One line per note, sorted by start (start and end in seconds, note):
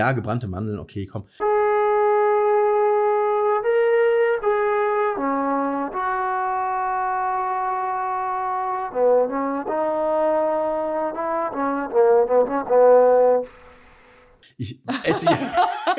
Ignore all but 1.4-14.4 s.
1.40 3.63 G#4
3.63 4.38 A#4
4.42 5.16 G#4
5.16 5.91 C#4
5.92 8.92 F#4
8.92 9.28 B3
9.28 9.66 C#4
9.68 11.14 D#4
11.14 11.51 E4
11.52 11.90 C#4
11.90 12.26 A#3
12.26 12.45 B3
12.45 12.64 C#4
12.68 13.43 B3